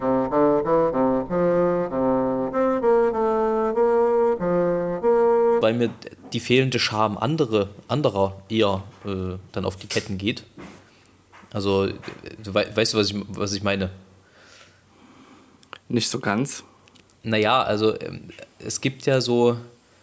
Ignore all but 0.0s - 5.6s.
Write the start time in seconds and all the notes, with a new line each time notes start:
0.00 C3
0.30 D3
0.64 E3
0.91 C3
1.29 F3
1.89 C3
2.51 C4
2.81 A#3
3.12 A3
3.74 A#3
4.39 F3
5.01 A#3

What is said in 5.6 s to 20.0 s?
weil mir die fehlende Scham andere, anderer eher äh, dann auf die Ketten geht. Also, äh, wei weißt du, was ich, was ich meine? Nicht so ganz. Naja, also ähm, es gibt ja so